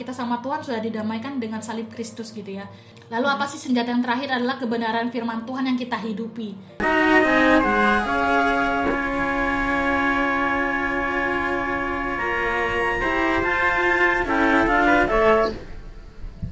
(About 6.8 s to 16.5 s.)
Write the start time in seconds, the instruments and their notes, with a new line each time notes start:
6.80 cello D#4 F#4, trumpet D#5, clarinet A#5
7.21 cello C4 D#4, clarinet G#5
7.59 cello G#3 G#4, trumpet C5, clarinet F#5
8.04 cello C#4, trumpet C#5, clarinet F5
8.87 cello F4, clarinet G#5
12.17 cello A#3, clarinet A#5
13.00 cello E4 G4, trumpet C5
13.42 cello F4, clarinet A5
14.25 cello C#4 E4, trumpet A4, clarinet G5
14.66 cello D4 F4, clarinet F5
14.86 trumpet B4
15.07 cello A3 A4, trumpet C#5, clarinet E5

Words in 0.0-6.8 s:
kita sama Tuhan sudah didamaikan dengan salib Kristus gitu ya. Lalu apa sih senjata yang terakhir adalah kebenaran firman Tuhan yang kita hidupi.